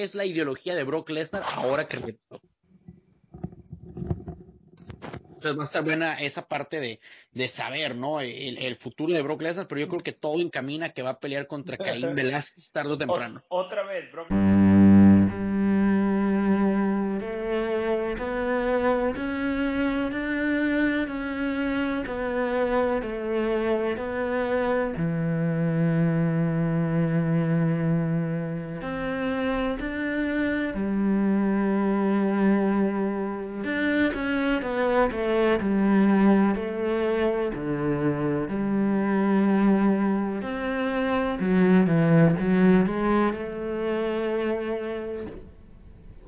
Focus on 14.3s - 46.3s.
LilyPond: \new Staff \with { instrumentName = "cello" } { \time 4/4 \tempo 4 = 62 g,4 g2 a4 | b4 cis'4 d'4 cis'4 | b4 a4 b4 e4~ | e2. c'4 |
d'4 g2. | d'8 cis'8 b8 a8 g4 a4 | d4 g2 c'4 | fis8 e8 fis8 gis8 a2 | }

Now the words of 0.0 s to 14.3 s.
es la ideología de Brock Lesnar ahora que Entonces va a estar buena esa parte de, de saber, ¿no? El, futuro de Brock Lesnar, pero yo creo que todo encamina que va a pelear contra Caín Velázquez tarde o temprano. otra vez, Brock